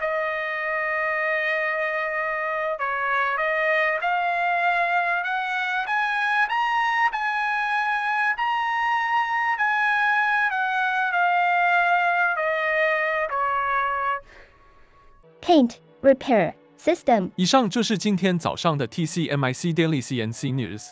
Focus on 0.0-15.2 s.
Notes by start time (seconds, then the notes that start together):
0.00 D#5
2.79 C#5
3.37 D#5
4.01 F5
5.23 F#5
5.86 G#5
6.48 A#5
7.12 G#5
8.37 A#5
9.57 G#5
10.50 F#5
11.12 F5
12.36 D#5
13.29 C#5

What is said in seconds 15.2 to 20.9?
Paint、Repair System。以上就是今天早上的 TCMIC Daily CNC News。